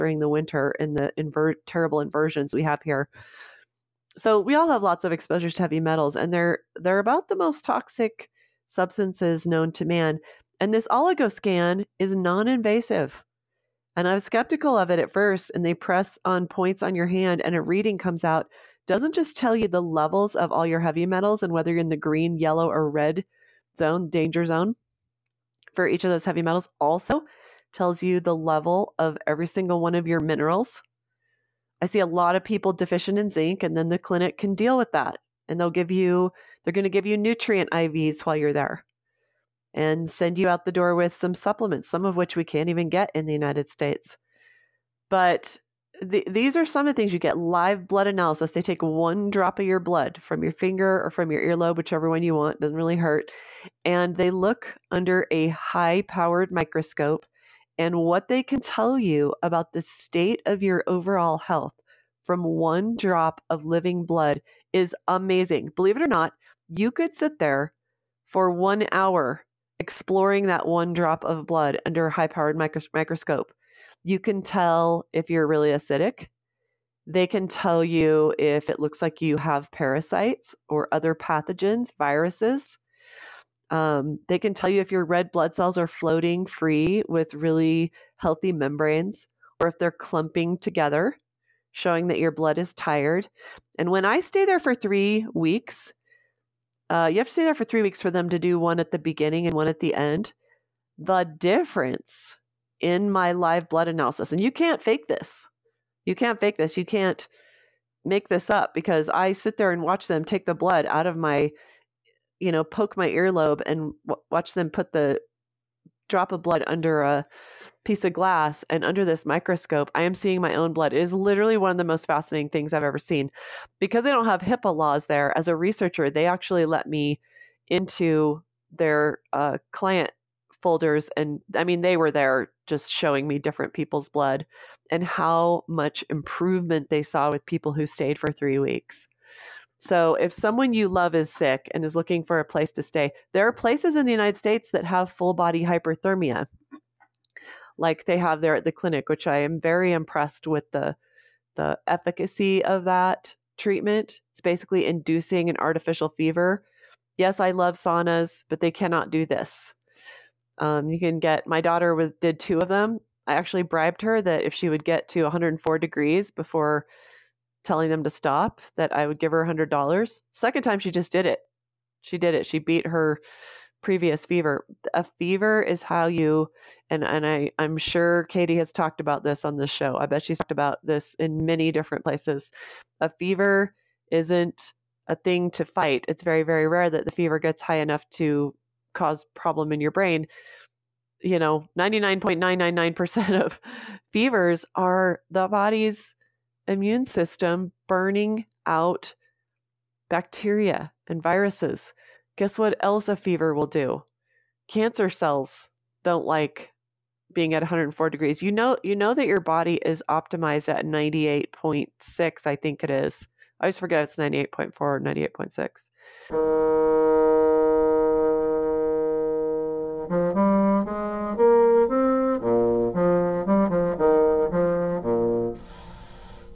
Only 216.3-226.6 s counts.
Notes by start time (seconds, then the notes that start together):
216.30 D#3
220.08 F3
220.33 G3
220.84 G#3
221.36 A#3
221.88 C4
222.40 A#2
222.93 F3
223.45 G3
223.69 F3
223.97 D#3
224.51 F3
225.01 A#2